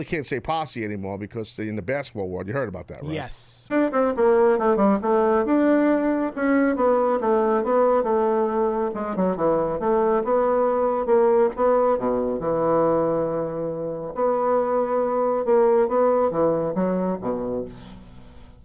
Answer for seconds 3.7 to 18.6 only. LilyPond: \new Staff \with { instrumentName = "bassoon" } { \time 4/4 \tempo 4 = 138 d'8 c'8 ais4 a8 g8 a4 | d'2 cis'4 b4 | a4 b4 a2 | gis8 fis8 e4 a4 b4~ |
b4 ais4 b4 b,4 | e1 | b2. ais4 | b4 e4 fis4 b,4 | }